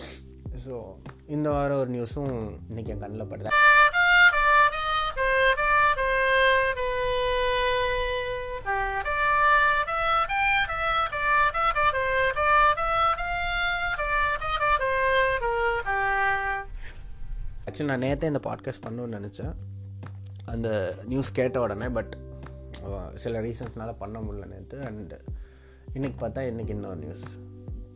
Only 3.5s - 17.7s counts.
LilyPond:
\new Staff \with { instrumentName = "oboe" } { \time 4/4 \tempo 4 = 146 d''4 f''4 d''4 dis''4 | c''4 d''4 c''2 | b'1~ | b'8 g'4 d''2 e''8~ |
e''8 g''4 e''4 d''4 e''8 | d''8 c''4 d''4 e''4 f''8~ | f''4. d''4 dis''8 d''8 c''8~ | c''4 ais'4 g'2 | }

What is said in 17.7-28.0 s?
ஆக்சுவலி நான் நேற்றே இந்த பாட்காஸ்ட் பண்ணணும்னு நினச்சேன். அந்த நியூஸ் கேட்ட உடனே பட் சில ரீசன்ஸ்னால் பண்ண முடியல நேற்று அண்டு இன்றைக்கி பார்த்தா இன்றைக்கி இன்னொரு நியூஸ்